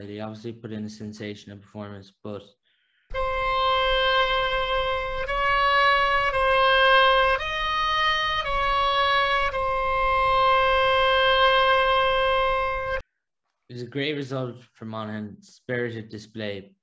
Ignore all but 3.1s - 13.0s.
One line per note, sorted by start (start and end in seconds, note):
3.14 5.27 C5
5.27 6.32 C#5
6.32 7.39 C5
7.39 8.44 D#5
8.44 9.51 C#5
9.51 13.00 C5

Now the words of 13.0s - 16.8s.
it was a great result for Monaghan, spirited display.